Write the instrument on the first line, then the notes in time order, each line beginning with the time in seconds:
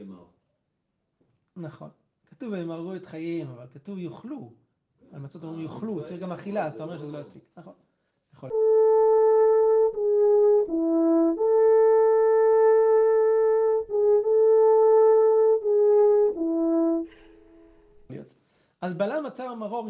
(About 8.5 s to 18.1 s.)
horn
8.50 A4
9.94 G#4
10.68 E4
11.36 A4
13.89 G#4
14.22 A4
15.61 G#4
16.35 E4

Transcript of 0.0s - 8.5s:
מר. נכון. כתוב והם הרגו את חייהם, אבל כתוב יאכלו. על מצות אומרים יאכלו, צריך גם אכילה, אז אתה אומר שזה לא יספיק. נכון, יכול